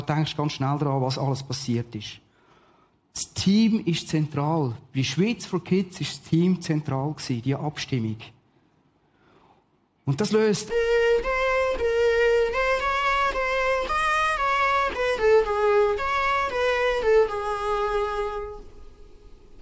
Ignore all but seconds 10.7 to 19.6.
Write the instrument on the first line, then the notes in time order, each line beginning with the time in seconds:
viola
10.70 A#4
11.23 C5
11.78 A#4
12.53 C5
12.80 C#5
13.33 C5
13.88 D#5
14.37 C#5
14.95 B4
15.18 A4
15.44 G#4
15.97 C#5
16.50 B4
17.02 A4
17.28 G#4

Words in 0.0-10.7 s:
denkst du ganz schnell daran, was alles passiert ist. Das Team ist zentral. Bei Schweiz for Kids ist das Team zentral gewesen, die Abstimmung. Und das löst